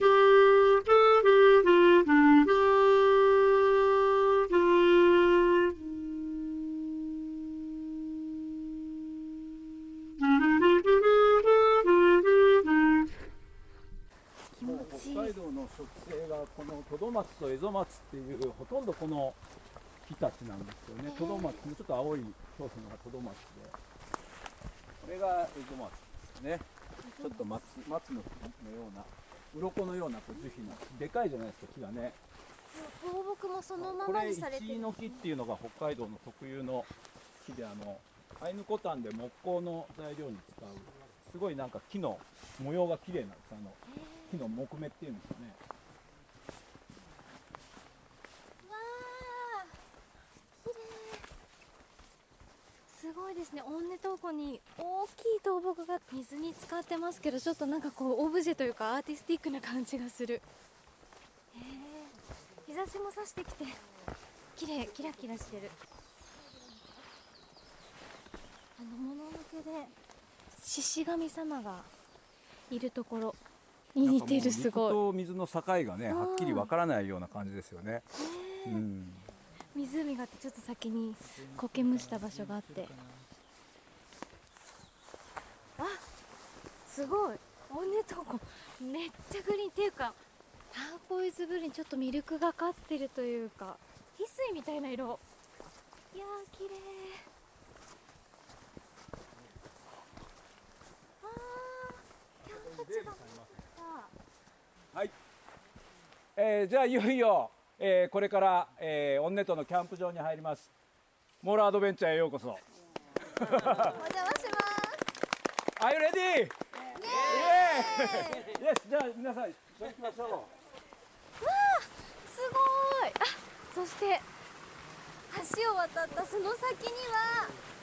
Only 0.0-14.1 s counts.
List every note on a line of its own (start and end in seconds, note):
0.00 0.82 G4
0.86 1.23 A4
1.23 1.63 G4
1.63 2.04 F4
2.04 2.45 D4
2.45 4.49 G4
4.50 5.72 F4
5.72 10.19 D#4
10.19 10.39 C#4
10.39 10.59 D#4
10.60 10.80 F4
10.84 11.00 G4
11.00 11.41 G#4
11.43 11.83 A4
11.83 12.22 F4
12.22 12.63 G4
12.63 13.04 D#4